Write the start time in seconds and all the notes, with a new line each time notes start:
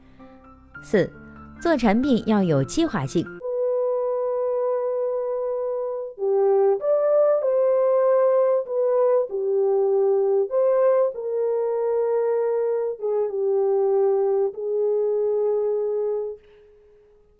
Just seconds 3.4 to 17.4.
3.40 B4
6.17 G4
6.80 D5
7.41 C5
8.65 B4
9.29 G4
10.49 C5
11.14 A#4
12.99 G#4
13.29 G4
14.53 G#4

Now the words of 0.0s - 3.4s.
四，做产品要有计划性。